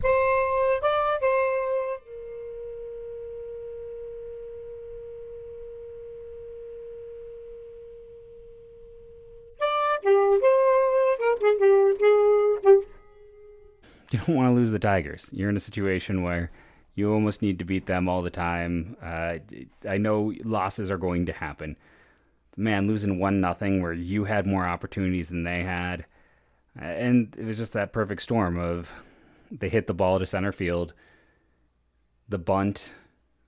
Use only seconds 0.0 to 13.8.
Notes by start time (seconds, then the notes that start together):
0.03 C5
0.81 D5
1.20 C5
2.00 A#4
9.59 D5
10.02 G4
10.41 C5
11.17 A#4
11.39 G#4
11.57 G4
11.99 G#4
12.62 G4